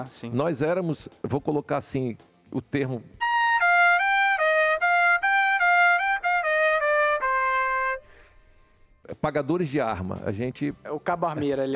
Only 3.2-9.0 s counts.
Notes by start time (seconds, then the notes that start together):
3.20 A#5
3.60 F5
3.99 G5
4.38 D#5
4.80 F5
5.22 G5
5.59 F5
5.98 G5
6.23 F5
6.43 D#5
6.80 D5
7.21 C5